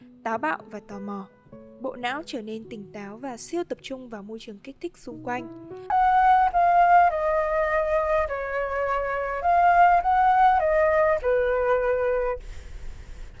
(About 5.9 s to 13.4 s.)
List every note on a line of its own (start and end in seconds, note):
5.90 6.49 F#5
6.53 7.10 F5
7.10 8.27 D#5
8.27 9.42 C#5
9.42 10.01 F5
10.01 10.59 F#5
10.59 11.18 D#5
11.22 12.39 B4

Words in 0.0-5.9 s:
táo bạo và tò mò. Bộ não trở nên tỉnh táo và siêu tập trung vào môi trường kích thích xung quanh.